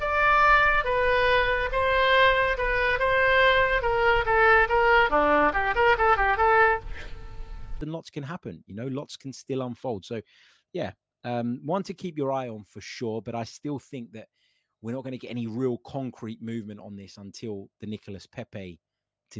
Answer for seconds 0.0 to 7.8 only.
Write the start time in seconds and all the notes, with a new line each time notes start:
0.00 D5
0.84 B4
1.72 C5
2.57 B4
2.99 C5
3.82 A#4
4.25 A4
4.68 A#4
5.10 D4
5.53 G4
5.74 A#4
5.97 A4
6.16 G4
6.37 A4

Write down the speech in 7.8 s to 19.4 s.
and lots can happen. You know, lots can still unfold. So yeah, um, one to keep your eye on for sure. But I still think that we're not going to get any real concrete movement on this until the Nicolas Pepe to